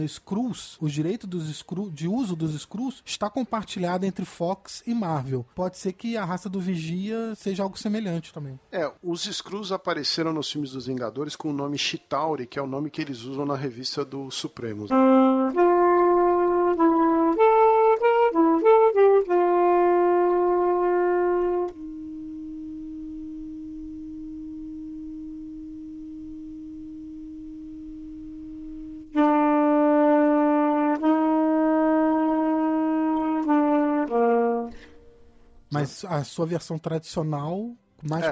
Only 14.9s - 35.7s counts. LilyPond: \new Staff \with { instrumentName = "saxophone" } { \time 4/4 \tempo 4 = 97 c'4 f'2 e'4 | a'4 ais'8 e'8 a'8 g'8 f'4~ | f'2. dis'4~ | dis'1~ |
dis'1~ | dis'2. d'4~ | d'2 dis'2~ | dis'2 d'4 ais4 | }